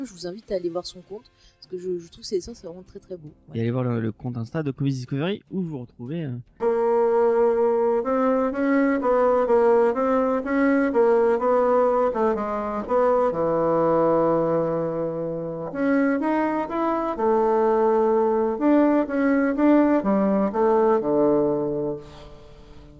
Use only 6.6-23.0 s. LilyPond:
\new Staff \with { instrumentName = "bassoon" } { \time 4/4 \tempo 4 = 125 ais2. c'4 | cis'4 b4 ais4 c'4 | cis'4 ais4 b4. a8 | gis4 b4 e2~ |
e2. cis'4 | dis'4 e'4 a2~ | a4 d'4 cis'4 d'4 | g4 a4 d2 | }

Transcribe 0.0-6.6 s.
Je vous invite à aller voir son compte parce que je, je trouve ces dessins c'est vraiment très très beau. Ouais. Et allez voir le, le compte Insta de Comics Discovery où vous retrouvez